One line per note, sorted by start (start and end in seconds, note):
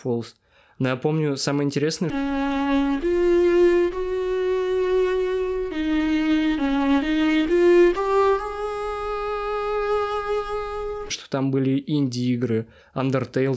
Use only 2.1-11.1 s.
2.10 3.00 C#4
3.02 3.92 F4
3.92 5.71 F#4
5.71 6.58 D#4
6.58 7.01 C#4
7.01 7.46 D#4
7.48 7.93 F4
7.95 8.38 G4
8.38 11.07 G#4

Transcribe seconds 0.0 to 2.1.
Falls. Но я помню, самое интересное,